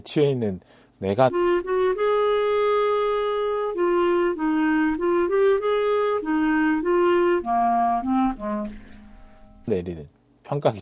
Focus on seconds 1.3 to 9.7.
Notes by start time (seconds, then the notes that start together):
1.30 F4
1.63 F#4
1.95 G#4
3.74 F4
4.35 D#4
4.98 F4
5.29 G4
5.59 G#4
6.21 D#4
6.82 F4
7.42 A#3
8.02 C4
8.36 G#3